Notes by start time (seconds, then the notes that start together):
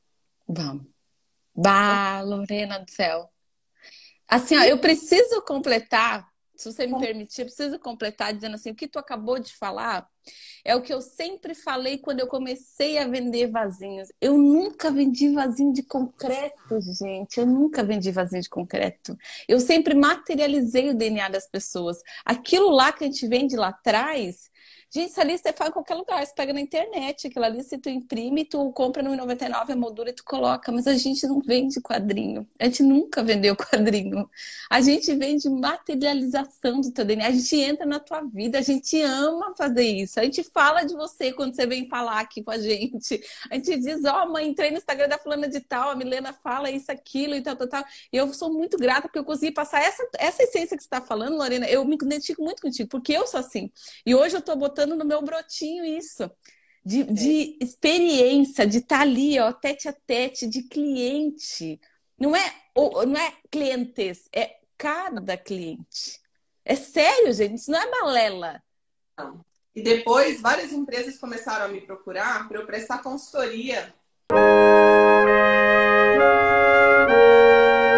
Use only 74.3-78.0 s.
74.30 G#3 D#4 C5 G#5
75.22 G#4 D#5
76.13 C#4 C#5 F5
77.07 A#3 A#4 G5